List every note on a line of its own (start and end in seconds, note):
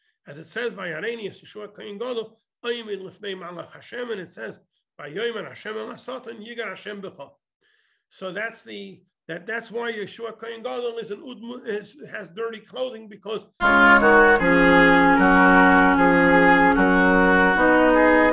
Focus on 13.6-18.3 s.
13.60 14.00 C#3
13.60 14.39 G#3
13.60 14.00 F4
13.60 14.39 C#5
14.00 14.39 D#3
14.00 14.38 F#4
14.38 15.18 F3
14.38 17.55 C#4
14.38 15.17 G#4
14.38 15.15 G#4
15.15 15.96 F#3
15.15 15.97 F#4
15.15 15.94 A#4
15.96 16.75 F3
15.96 16.75 G#4
15.96 16.76 G#4
16.75 17.55 F#3
16.75 17.93 F#4
16.75 17.55 A#4
17.55 18.32 B3
17.55 18.32 D#4
17.55 18.32 D#5
17.94 18.32 G#4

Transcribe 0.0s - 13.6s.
As it says by Arenius, Yeshua Kohen Gadol, aymin lefnei malach Hashem, and it says, by yoimen Hashem el yigar Hashem b'cha. So that's the that that's why Yeshua Kohen Gadol is an is, has dirty clothing because